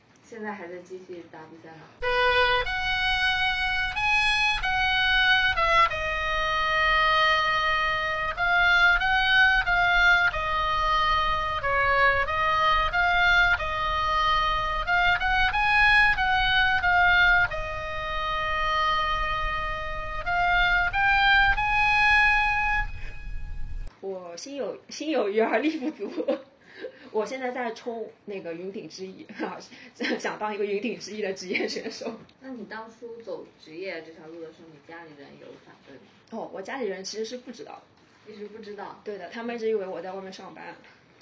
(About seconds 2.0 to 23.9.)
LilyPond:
\new Staff \with { instrumentName = "oboe" } { \time 4/4 \tempo 4 = 92 b'4 fis''2 gis''4 | fis''4. e''8 dis''2~ | dis''4.~ dis''16 f''4 fis''4 f''16~ | f''8. dis''2 cis''4 dis''16~ |
dis''8. f''4 dis''2 f''16~ | f''16 fis''8 gis''4 fis''4 f''4 dis''16~ | dis''1 | f''4 g''4 gis''2 | }